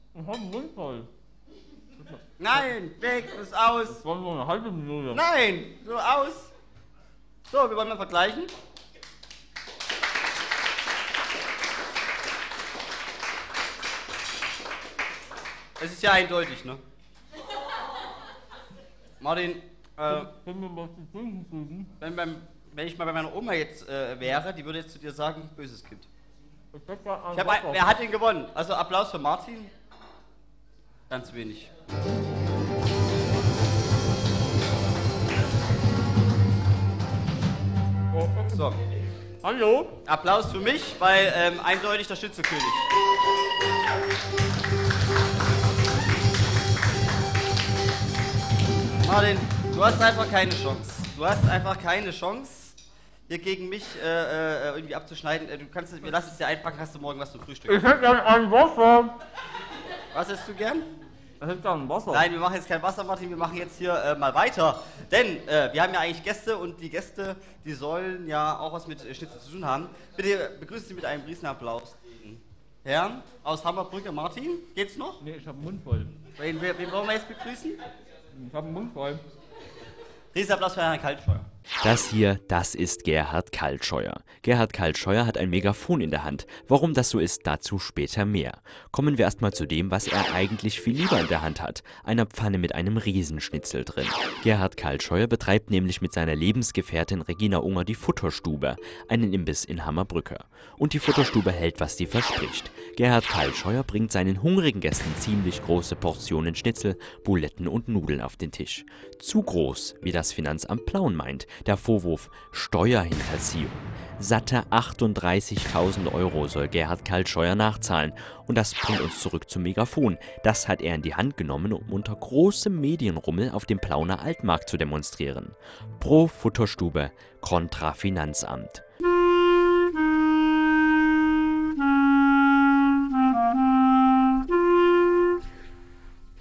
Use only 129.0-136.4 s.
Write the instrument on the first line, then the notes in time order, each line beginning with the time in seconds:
clarinet
129.00 F4
129.91 D#4
131.76 C#4
133.10 C4
133.32 A#3
133.52 C4
134.48 F4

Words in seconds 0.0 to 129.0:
Ich hab einen Mund voll. Nein, weg, ist aus. Das war nur eine halbe Minute. Nein, so aus. So, wir wollen mal vergleichen. Es ist ja eindeutig, ne? Martin, äh, zu trinken kriegen? wenn, beim, wenn ich mal bei meiner Oma jetzt äh, wäre, die würde jetzt zu dir sagen, böses Kind. Ich hab ein, wer hat ihn gewonnen? Also Applaus für Martin. Ganz wenig. So. Hallo? Applaus für mich, weil ähm, eindeutig der Schützekönig. Martin, du hast einfach keine Chance. Du hast einfach keine Chance, hier gegen mich äh, äh, irgendwie abzuschneiden. Äh, Du kannst, wir lassen es dir einpacken, hast du morgen was zum Frühstück. Ich hätte gern ein Wasser. Was hättest du gern? Ich hätte gern Wasser. Nein, wir machen jetzt kein Wasser, Martin, wir machen jetzt hier äh, mal weiter. Denn äh, wir haben ja eigentlich Gäste und die Gäste, die sollen ja auch was mit Schnitzel zu tun haben. Bitte begrüßen Sie mit einem Riesenapplaus Herrn aus Hammerbrücke, Martin. Geht's noch? Nee, ich habe einen Mund voll. Wen, wen, wen wollen wir jetzt begrüßen? Ich habe einen Mund voll. Riesenapplaus für Herrn Kaltscheuer. Das hier, das ist Gerhard Kaltscheuer. Gerhard Kaltscheuer hat ein Megafon in der Hand. Warum das so ist, dazu später mehr. Kommen wir erstmal zu dem, was er eigentlich viel lieber in der Hand hat. Einer Pfanne mit einem Riesenschnitzel drin. Gerhard Kaltscheuer betreibt nämlich mit seiner Lebensgefährtin Regina Unger die Futterstube, einen Imbiss in Hammerbrücke. Und die Futterstube hält, was sie verspricht. Gerhard Kaltscheuer bringt seinen hungrigen Gästen ziemlich große Portionen Schnitzel, Buletten und Nudeln auf den Tisch. Zu groß, wie das Finanzamt Plauen meint. Der Vorwurf Steuerhinterziehung. Satte 38.000 Euro soll Gerhard Kaltscheuer nachzahlen. Und das bringt uns zurück zum Megafon. Das hat er in die Hand genommen, um unter großem Medienrummel auf dem Plauner Altmarkt zu demonstrieren. Pro Futterstube, kontra Finanzamt.